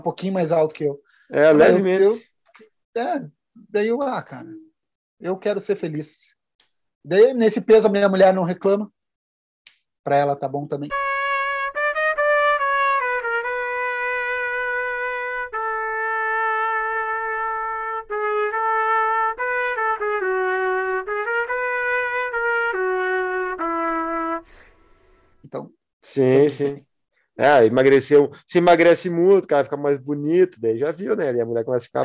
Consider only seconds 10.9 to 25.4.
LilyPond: \new Staff \with { instrumentName = "trumpet" } { \time 4/4 \tempo 4 = 142 cis''2 d''8 dis''8 d''4 | cis''4 b'8 ais'8 b'2~ | b'2. a'4~ | a'1~ |
a'4 gis'4 a'2 | b'4 a'8 gis'8 fis'2 | gis'8 ais'8 b'2 ais'4 | fis'2 e'2 | }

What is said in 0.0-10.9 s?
pouquinho mais alto que eu. É, levemente. Eu, eu- é, daí eu, ah, cara, eu quero ser feliz. Daí, nesse peso, a minha mulher não reclama. Pra ela tá bom também,